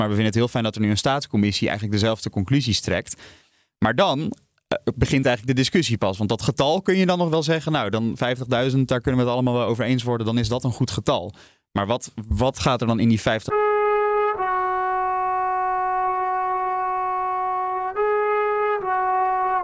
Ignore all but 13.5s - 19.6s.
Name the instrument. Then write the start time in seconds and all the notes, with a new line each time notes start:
trombone
13.50 G#4
14.37 F#4
17.95 G#4
18.80 F#4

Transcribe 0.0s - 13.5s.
Maar we vinden het heel fijn dat er nu een staatscommissie eigenlijk dezelfde conclusies trekt. Maar dan eh, begint eigenlijk de discussie pas. Want dat getal kun je dan nog wel zeggen, nou dan 50.000, daar kunnen we het allemaal wel over eens worden. Dan is dat een goed getal. Maar wat, wat gaat er dan in die